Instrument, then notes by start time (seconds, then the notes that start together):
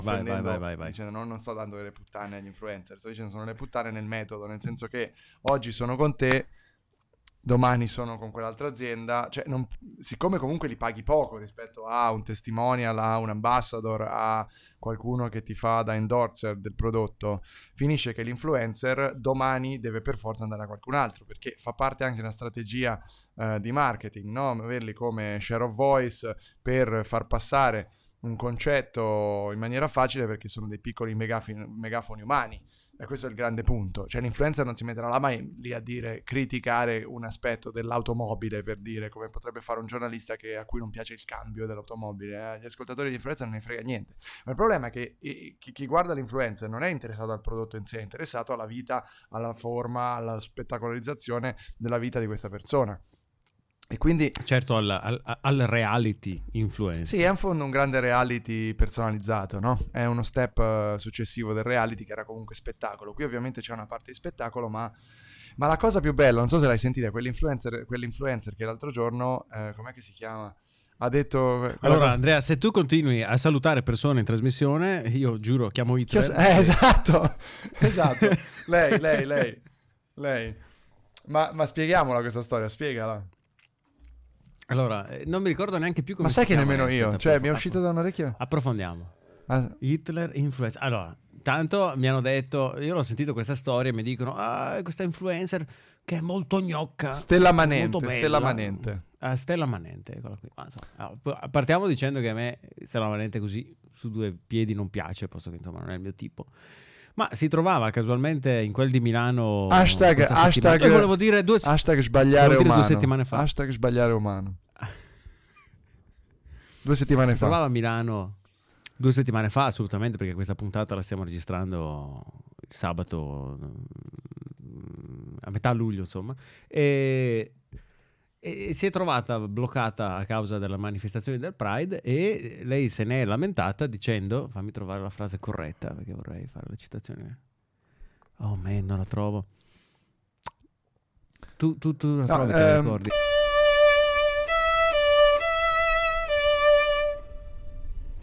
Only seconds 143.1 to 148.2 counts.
violin
143.10 D5
144.47 E5
144.92 D5
145.40 E5
146.28 D5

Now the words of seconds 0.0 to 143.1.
vai, offendendo. vai, vai, vai, vai. dicendo, no, non sto dando delle puttane agli influencer, sto dicendo sono le puttane nel metodo, nel senso che oggi sono con te, domani sono con quell'altra azienda, cioè, non- siccome comunque li paghi poco rispetto a un testimonial, a un ambassador, a qualcuno che ti fa da endorser del prodotto, finisce che l'influencer domani deve per forza andare a qualcun altro, perché fa parte anche di una strategia eh, di marketing, no? averli come share of voice per far passare un concetto in maniera facile perché sono dei piccoli megafoni, megafoni umani. E questo è il grande punto. Cioè, l'influencer non si metterà mai lì a dire, criticare un aspetto dell'automobile per dire come potrebbe fare un giornalista che, a cui non piace il cambio dell'automobile. Eh? Gli ascoltatori di influencer non ne frega niente. Ma il problema è che eh, chi, chi guarda l'influencer non è interessato al prodotto in sé, è interessato alla vita, alla forma, alla spettacolarizzazione della vita di questa persona. E quindi Certo, al, al- al reality influencer. sì, è in fondo un grande reality personalizzato, no? È uno step eh, successivo del reality che era comunque spettacolo. Qui ovviamente c'è una parte di spettacolo, ma, ma la cosa più bella, non so se l'hai sentita, quell'influencer, quell'influencer che l'altro giorno, eh, com'è che si chiama? Ha detto... quella Allora, Andrea, se tu continui a salutare persone in trasmissione, io giuro, chiamo Chi Hitler. os- eh, esatto, esatto. lei, lei, lei, lei. Ma, ma spieghiamola questa storia, spiegala. Allora, eh, non mi ricordo neanche più come Ma sai che nemmeno eh, io, aspetta, cioè mi è uscito da un orecchio. Approfondiamo. Ah, Hitler influencer. Allora, tanto mi hanno detto, io l'ho sentito questa storia e mi dicono, ah, questa influencer che è molto gnocca. Stella Manente, molto bella." Stella Manente. Ah, Stella Manente, eccola qui. No, p- partiamo dicendo che a me Stella Manente così su due piedi non piace, posto che insomma non è il mio tipo. Ma si trovava casualmente in quel di Milano. Hashtag, hashtag, E volevo dire due, hashtag sbagliare dire umano. due settimane fa. Hashtag sbagliare umano. Due settimane Si fa. trovava a Milano due settimane fa, assolutamente, perché questa puntata la stiamo registrando il sabato mm, a metà luglio, insomma. E, e si è trovata bloccata a causa della manifestazione del Pride e lei se ne è lamentata dicendo, fammi trovare la frase corretta perché vorrei fare la citazione. Oh man, non la trovo. Tu, tu, tu la No, trovi, te la ehm, ricordi?